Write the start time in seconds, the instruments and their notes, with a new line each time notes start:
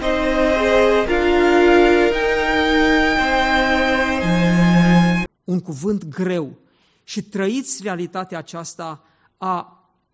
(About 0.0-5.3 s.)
0.00 cello C4, viola D#4, violin C5 D#5
0.55 viola G#4
1.06 cello D4, viola F4, violin A#4 F5
2.11 cello D#4, viola D#4, violin G5
3.17 cello C4, violin C5
4.20 cello F3, violin G#5